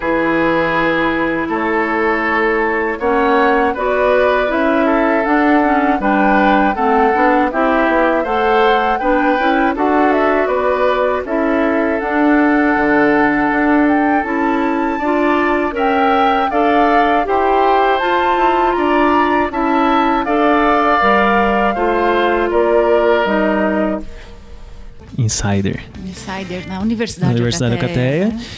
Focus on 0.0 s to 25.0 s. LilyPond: <<
  \new Staff \with { instrumentName = "flute" } { \time 4/4 \tempo 4 = 80 b'2 cis''2 | fis''4 d''4 e''4 fis''4 | g''4 fis''4 e''4 fis''4 | g''4 fis''8 e''8 d''4 e''4 |
fis''2~ fis''8 g''8 a''4~ | a''4 g''4 f''4 g''4 | a''4 ais''4 a''4 f''4~ | f''2 d''4 dis''4 | }
  \new Staff \with { instrumentName = "oboe" } { \time 4/4 gis'2 a'2 | cis''4 b'4. a'4. | b'4 a'4 g'4 c''4 | b'4 a'4 b'4 a'4~ |
a'1 | d''4 e''4 d''4 c''4~ | c''4 d''4 e''4 d''4~ | d''4 c''4 ais'2 | }
  \new Staff \with { instrumentName = "clarinet" } { \time 4/4 e'1 | cis'4 fis'4 e'4 d'8 cis'8 | d'4 c'8 d'8 e'4 a'4 | d'8 e'8 fis'2 e'4 |
d'2. e'4 | f'4 ais'4 a'4 g'4 | f'2 e'4 a'4 | ais'4 f'2 dis'4 | }
  \new Staff \with { instrumentName = "bassoon" } { \time 4/4 e2 a2 | ais4 b4 cis'4 d'4 | g4 a8 b8 c'8 b8 a4 | b8 cis'8 d'4 b4 cis'4 |
d'4 d4 d'4 cis'4 | d'4 cis'4 d'4 e'4 | f'8 e'8 d'4 cis'4 d'4 | g4 a4 ais4 g4 | }
>>